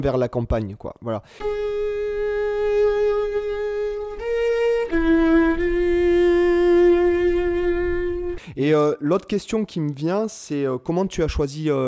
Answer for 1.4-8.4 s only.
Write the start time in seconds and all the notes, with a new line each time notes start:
1.40 G#4
4.19 A#4
4.90 E4
5.58 F4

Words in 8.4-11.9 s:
Et l'autre question qui me vient, c'est comment tu as choisi